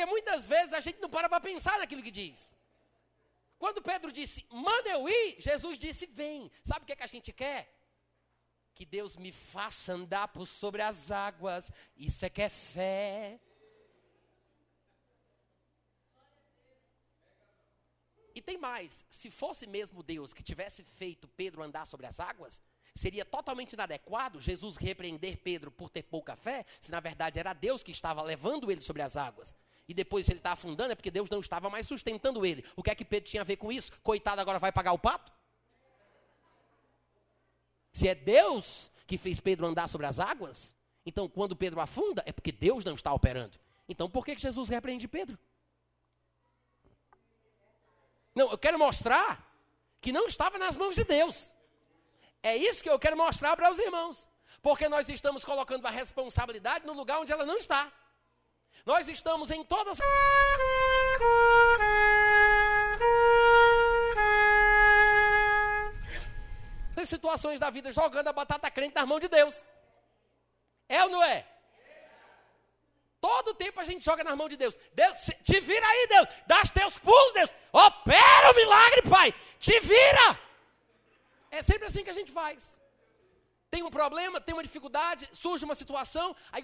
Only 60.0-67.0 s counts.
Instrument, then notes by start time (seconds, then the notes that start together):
oboe
60.00 C#5
60.58 C5
61.20 A#4
61.78 G#4
62.99 A#4
64.15 G#4